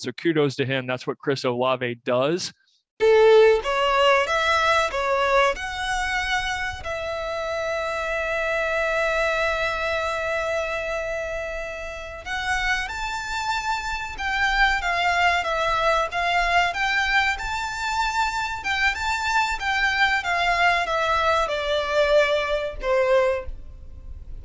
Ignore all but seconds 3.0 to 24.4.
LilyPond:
\new Staff \with { instrumentName = "violin" } { \time 4/4 \tempo 4 = 94 a'4 cis''4 e''4 cis''4 | fis''2 e''2~ | e''1~ | e''2~ e''8 fis''4 a''8~ |
a''4. g''4 f''4 e''8~ | e''8 f''4 g''4 a''4.~ | a''8 g''8 a''4 g''4 f''4 | e''4 d''2 c''4 | }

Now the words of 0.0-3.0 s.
So kudos to him. That's what Chris Olave does.